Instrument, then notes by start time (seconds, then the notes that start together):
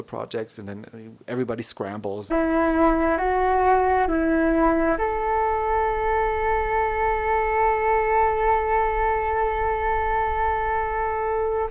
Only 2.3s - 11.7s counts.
flute
2.30 E4
3.17 F#4
4.07 E4
4.98 A4